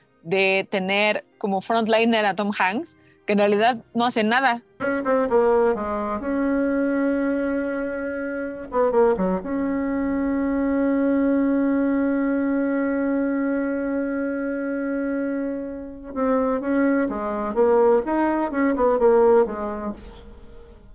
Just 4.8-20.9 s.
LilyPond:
\new Staff \with { instrumentName = "bassoon" } { \time 4/4 \tempo 4 = 127 cis'8 c'8 ais4 gis4 cis'4~ | cis'1~ | cis'16 b8 ais8 fis8 cis'2~ cis'16~ | cis'1~ |
cis'1~ | cis'1 | c'4 cis'4 gis4 ais4 | dis'4 cis'8 b8 ais4 gis4 | }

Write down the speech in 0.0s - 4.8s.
de tener como frontliner a Tom Hanks, que en realidad no hace nada.